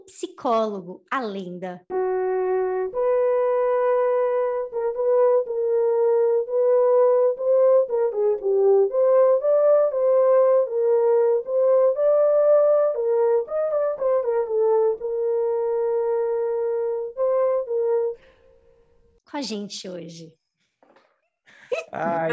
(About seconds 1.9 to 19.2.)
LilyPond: \new Staff \with { instrumentName = "horn" } { \time 4/4 \tempo 4 = 118 fis'2 b'2~ | b'4. ais'8 b'4 ais'4~ | ais'4 b'4.~ b'16 c''4 ais'16~ | ais'16 gis'8 g'4 c''4 d''4 c''16~ |
c''4~ c''16 ais'4. c''4 d''16~ | d''4.~ d''16 ais'4 dis''8 d''8 c''16~ | c''16 ais'8 a'4 ais'2~ ais'16~ | ais'2 c''4 ais'4 | }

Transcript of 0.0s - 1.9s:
psicólogo, a lenda,